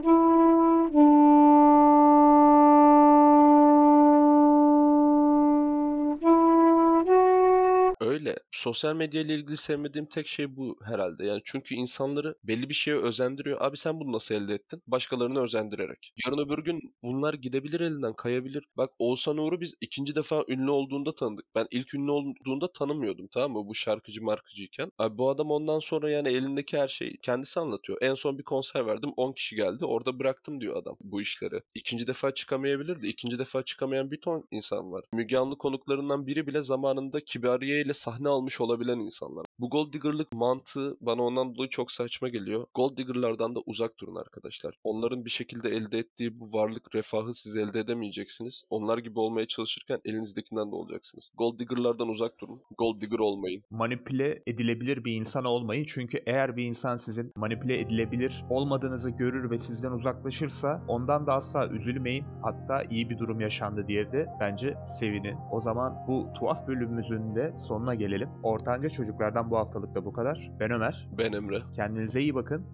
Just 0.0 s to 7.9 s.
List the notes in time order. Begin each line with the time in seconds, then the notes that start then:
0.00 E4
0.88 D4
6.18 E4
7.03 F#4